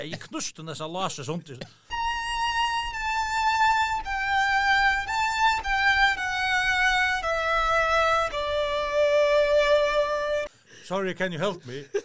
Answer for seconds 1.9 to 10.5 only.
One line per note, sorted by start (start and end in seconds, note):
1.90 2.93 A#5
2.93 4.00 A5
4.04 5.07 G5
5.07 5.60 A5
5.64 6.17 G5
6.17 7.22 F#5
7.22 8.29 E5
8.31 10.46 D5